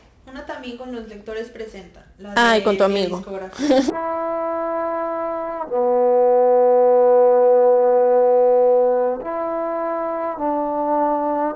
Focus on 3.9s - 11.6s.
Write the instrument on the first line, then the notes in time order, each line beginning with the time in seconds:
trombone
3.90 E4
5.66 B3
9.21 E4
10.37 D4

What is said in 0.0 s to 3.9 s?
una también con los lectores presenta. La Ay, con tu amigo.